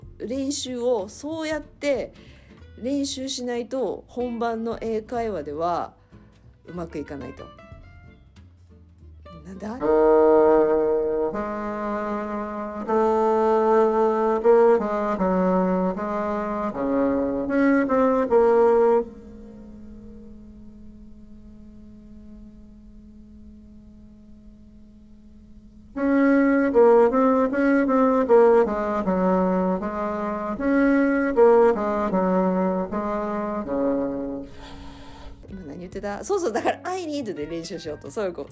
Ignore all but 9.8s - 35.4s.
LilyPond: \new Staff \with { instrumentName = "bassoon" } { \time 4/4 \tempo 4 = 78 dis2 gis2 | a2 ais8 gis8 fis4 | gis4 cis4 cis'8 c'8 ais4 | gis1~ |
gis1~ | gis4 cis'4 ais8 c'8 cis'8 c'8 | ais8 gis8 fis4 gis4 cis'4 | ais8 gis8 fis4 gis4 cis4 | }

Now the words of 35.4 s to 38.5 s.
今何言ってた？そうそうだから I need で練習しようと。そういうこと。